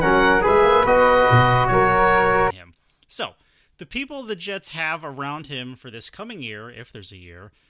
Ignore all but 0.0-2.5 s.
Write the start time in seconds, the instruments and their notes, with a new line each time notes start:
0.00 tuba F#3, trombone C#4, flute A#4, oboe F#5
0.41 tuba G#3, trombone G#4, flute B4, oboe E5
0.63 tuba A#3
0.85 tuba B3, trombone F#4, oboe D#5
1.30 tuba B2
1.67 tuba F#3, flute A#4, oboe C#5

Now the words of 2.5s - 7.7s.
him. So, the people the Jets have around him for this coming year, if there's a year,